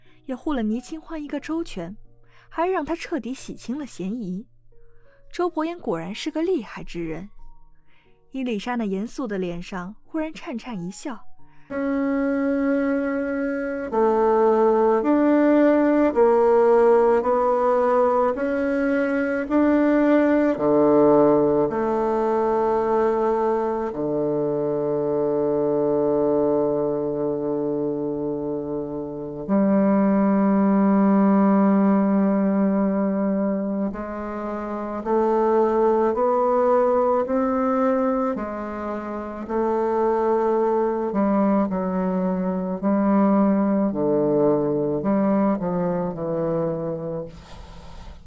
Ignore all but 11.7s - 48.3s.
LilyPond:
\new Staff \with { instrumentName = "bassoon" } { \time 4/4 \tempo 4 = 54 cis'2 a4 d'4 | ais4 b4 cis'4 d'4 | d4 a2 d4~ | d1 |
g1 | gis4 a4 b4 c'4 | gis4 a4. g8 fis4 | g4 d4 g8 f8 e4 | }